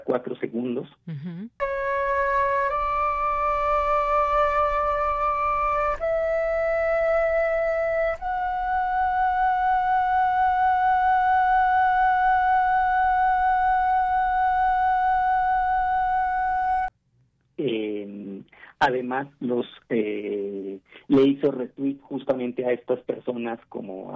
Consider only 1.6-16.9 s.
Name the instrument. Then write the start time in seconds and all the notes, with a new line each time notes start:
flute
1.60 C#5
2.69 D5
5.99 E5
8.19 F#5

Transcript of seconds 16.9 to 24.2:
Eh, además, los le hizo retweets justamente a estas personas como